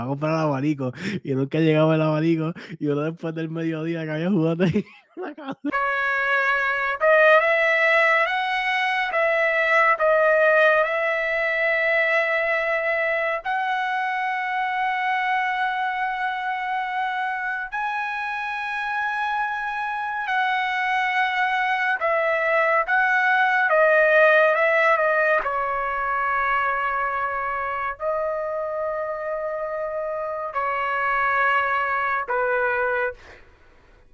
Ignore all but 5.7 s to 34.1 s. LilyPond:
\new Staff \with { instrumentName = "trumpet" } { \time 4/4 \tempo 4 = 70 cis''4. dis''8 e''4 fis''4 | e''4 dis''4 e''2~ | e''4 fis''2.~ | fis''2 gis''2~ |
gis''4 fis''2 e''4 | fis''4 dis''4 e''8 dis''8 cis''4~ | cis''2 dis''2~ | dis''4 cis''2 b'4 | }